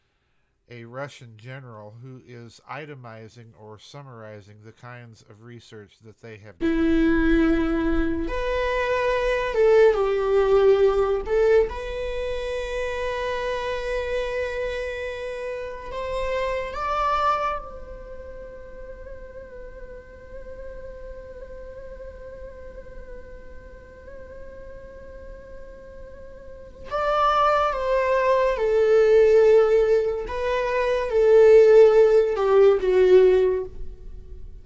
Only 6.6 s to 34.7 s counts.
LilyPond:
\new Staff \with { instrumentName = "viola" } { \time 4/4 \tempo 4 = 71 e'2 b'4. a'8 | g'4. a'8 b'2~ | b'2. c''4 | d''4 c''2.~ |
c''1~ | c''1 | d''4 c''4 a'2 | b'4 a'4. g'8 fis'4 | }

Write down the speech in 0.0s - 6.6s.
a Russian general who is itemizing or summarizing the kinds of research that they have